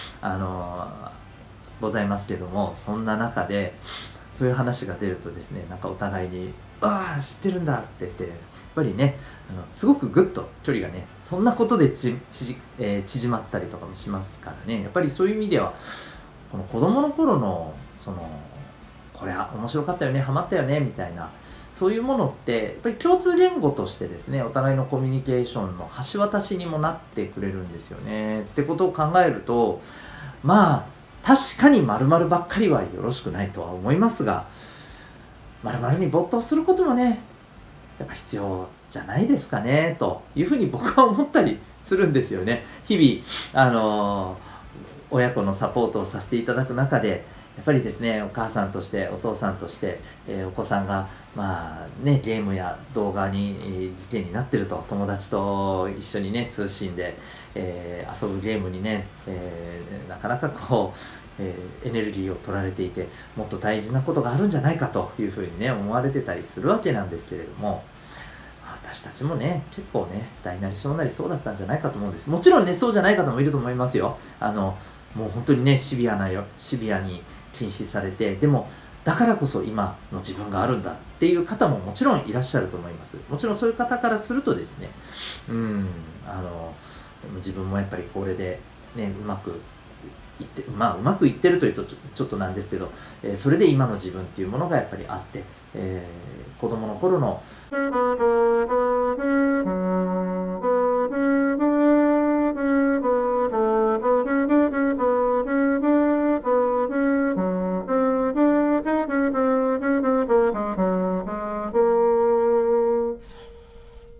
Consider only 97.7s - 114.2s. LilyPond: \new Staff \with { instrumentName = "bassoon" } { \time 4/4 \tempo 4 = 124 cis'8 b8 ais4 b4 cis'4 | fis2 b4 cis'4 | d'2 cis'4 b4 | a4 b8 cis'8 d'8 cis'8 b4 |
cis'8. d'4~ d'16 b4 cis'4 | fis4 c'4 d'4 dis'8 cis'8 | c'4 cis'8 c'8 ais8 gis8 fis4 | gis4 ais2. | }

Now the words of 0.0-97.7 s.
あのございますけどもそんな中でそういう話が出るとですねなんかお互いに「ああ知ってるんだ」って言ってやっぱりねあのすごくぐっと距離がねそんなことでちち、えー、縮まったりとかもしますからね。やっぱりそういう意味ではこの子供の頃のそのこれは面白かったよねハマったよねみたいなそういうものってやっぱり共通言語としてですねお互いのコミュニケーションの橋渡しにもなってくれるんですよね。ってことを考えるとまあ確かに〇〇ばっかりはよろしくないとは思いますが〇〇に没頭することもねやっぱ必要じゃないですかねというふうに僕は思ったりするんですよね。日々あのー、親子のサポートをさせていただく中でやっぱりですねお母さんとしてお父さんとして、えー、お子さんがまあねゲームや動画に付けになってると友達と一緒にね通信で、えー、遊ぶゲームにね、え、なかなかこう、えエネルギーを取られていてもっと大事なことがあるんじゃないかというふうにね思われてたりするわけなんですけれども私たちもね結構ね大なり小なりそうだったんじゃないかと思うんです。もちろんねそうじゃない方もいると思いますよ。あのもう本当にねシビアなよシビアに禁止されてでもだからこそ今の自分があるんだっていう方ももちろんいらっしゃると思います。もちろんそういう方からするとですねうんあの自分もやっぱりこれでねうまくいってまあうまくいってるというとちょっとなんですけど、えー、それで今の自分っていうものがやっぱりあって、えー、子供の頃の